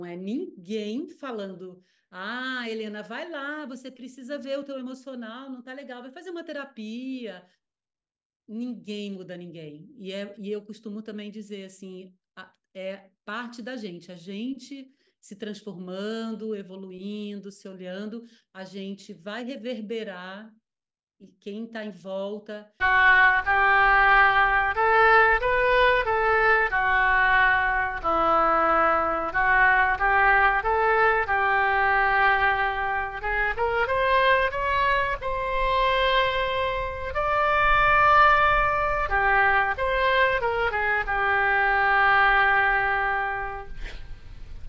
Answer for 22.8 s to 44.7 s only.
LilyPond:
\new Staff \with { instrumentName = "oboe" } { \time 4/4 \tempo 4 = 92 fis'4 g'2 a'4 | b'4 a'4 fis'2 | e'2 fis'4 g'4 | a'4 g'2. |
gis'8 ais'8 c''4 cis''4 c''4~ | c''2 d''2~ | d''4 g'4 c''4 ais'8 gis'8 | g'1 | }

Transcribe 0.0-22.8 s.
é ninguém falando, ah, Helena, vai lá, você precisa ver o teu emocional, não tá legal, vai fazer uma terapia, ninguém muda ninguém. E, é, e eu costumo também dizer assim, é parte da gente, a gente se transformando, evoluindo, se olhando, a gente vai reverberar e quem está em volta,